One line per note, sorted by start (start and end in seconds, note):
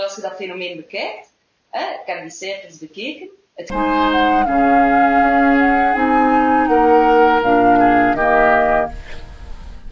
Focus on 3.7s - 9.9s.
3.70 4.46 G#3
3.70 4.45 D#4
3.70 4.44 C5
3.70 4.09 G#5
4.11 4.45 F#5
4.45 5.21 C#3
4.45 5.93 C#4
4.45 6.69 G#4
4.45 5.56 F5
5.21 5.94 C#4
5.57 5.94 F#5
5.93 6.68 C4
5.93 7.41 D#4
5.93 6.66 G#5
6.66 7.41 A#3
6.66 7.79 A#4
6.66 7.41 F#5
7.41 8.13 A#2
7.41 8.17 D4
7.41 8.14 F5
7.79 8.16 G#4
8.13 8.87 D#3
8.13 8.91 A#3
8.13 8.90 G4
8.13 8.88 D#5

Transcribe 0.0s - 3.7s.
als je dat fenomeen bekijkt, hè, ik heb die cijfers bekeken, het